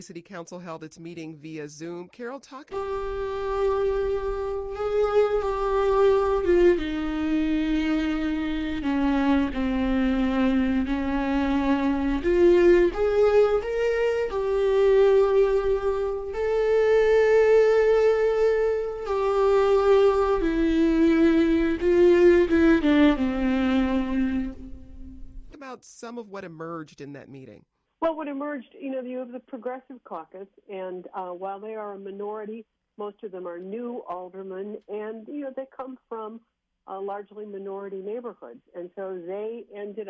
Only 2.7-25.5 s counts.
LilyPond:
\new Staff \with { instrumentName = "viola" } { \time 4/4 \tempo 4 = 88 g'2. gis'4 | g'4. f'8 dis'2~ | dis'4 cis'4 c'2 | cis'2 f'4 gis'4 |
ais'4 g'2. | a'1 | g'2 e'2 | f'4 e'8 d'8 c'2 | }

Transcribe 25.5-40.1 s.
about some of what emerged in that meeting. Well, what emerged, you know, you have the Progressive Caucus, and uh, while they are a minority, most of them are new aldermen, and, you know, they come from uh, largely minority neighborhoods. And so they ended